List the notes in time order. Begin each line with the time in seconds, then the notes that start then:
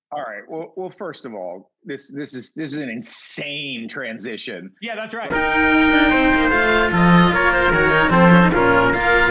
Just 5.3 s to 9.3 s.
5.30 D#4 A#4 G5
5.91 D4
6.10 C4 C5
6.34 A#3
6.50 A3 F4 F5
6.92 F3 A4 D#5
7.32 A#3 A#4 C#5
7.52 C5
7.71 D#3 F#4 C#5
7.89 D#4
8.09 F3 C4 A4 C5
8.31 C#4
8.40 D#4
8.52 A#2 C#4 F4 A#4
8.87 A#3 F4 A#4 F5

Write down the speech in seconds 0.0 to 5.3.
All right. Well, well, first of all, this this is this is an insane transition. Yeah, that's right.